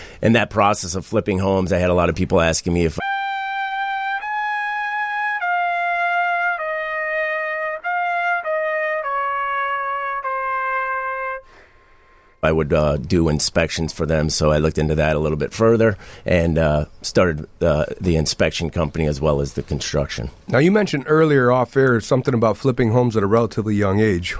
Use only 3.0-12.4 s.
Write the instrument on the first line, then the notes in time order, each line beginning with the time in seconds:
trumpet
3.00 G5
4.21 G#5
5.40 F5
6.58 D#5
7.83 F5
8.44 D#5
9.03 C#5
10.23 C5